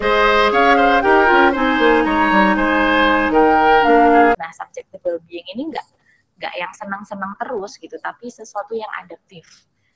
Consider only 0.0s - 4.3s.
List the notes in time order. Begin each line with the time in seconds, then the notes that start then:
0.00 G#3 G#4 C5 D#5
0.51 C#4 C#5 F5
0.76 C5
1.01 D#4 G4 A#4 G5
1.26 C#4 F4
1.51 C4 D#4 C5 G#5
1.78 A#3
2.03 G#3 C#5 A#5
2.31 G3
2.55 G#3 C5 G#5
3.29 D#3 A#4 G5
3.81 A#3 D4 F5
4.12 G#4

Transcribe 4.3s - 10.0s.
Nah subjective well-being ini nggak nggak yang senang-senang terus gitu tapi sesuatu yang adaptif.